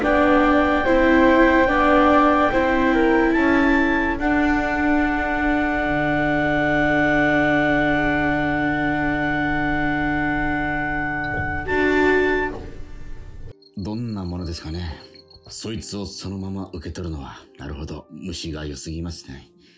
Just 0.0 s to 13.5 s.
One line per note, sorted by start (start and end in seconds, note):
0.00 0.85 B3
0.00 0.83 D4
0.00 0.84 D5
0.00 3.32 G5
0.84 1.67 C4
0.84 1.68 E4
0.84 1.68 C5
1.67 2.50 B3
1.67 2.51 D4
1.67 2.51 D5
2.52 3.35 C4
2.52 4.18 E4
2.52 2.93 C5
2.93 3.34 A#4
3.32 4.18 C#4
3.32 12.51 A4
3.32 4.15 A5
4.18 5.85 D4
4.18 11.65 D4
4.18 11.66 F#5
5.85 11.68 D3
11.65 12.52 D4
11.65 12.49 F#4
11.65 12.50 A5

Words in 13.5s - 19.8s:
どんなものですかね。そいつをそのまま受け取るのは、なるほど、虫が良すぎますね。